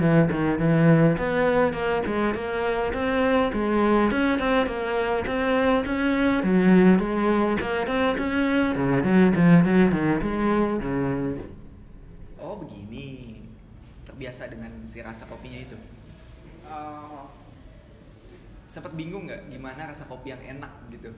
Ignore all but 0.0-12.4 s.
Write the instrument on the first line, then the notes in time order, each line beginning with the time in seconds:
cello
0.00 E3
0.31 D#3
0.58 E3
1.17 B3
1.73 A#3
2.06 G#3
2.34 A#3
2.93 C4
3.53 G#3
4.11 C#4
4.38 C4
4.66 A#3
5.26 C4
5.85 C#4
6.43 F#3
6.99 G#3
7.60 A#3
7.86 C4
8.17 C#4
8.75 C#3
9.03 F#3
9.35 F3
9.64 F#3
9.92 D#3
10.22 G#3
10.79 C#3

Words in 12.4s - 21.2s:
oh begini terbiasa dengan si rasa kopinya itu. Eh, Sempet bingung nggak gimana rasa kopi yang enak gitu?